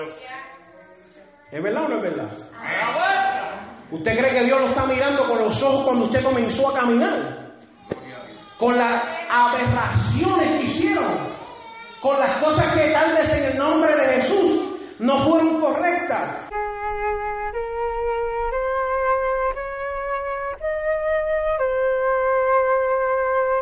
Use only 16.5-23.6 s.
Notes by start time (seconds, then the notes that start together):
16.50 G#4
17.53 A#4
18.51 C5
19.54 C#5
20.60 D#5
21.58 C5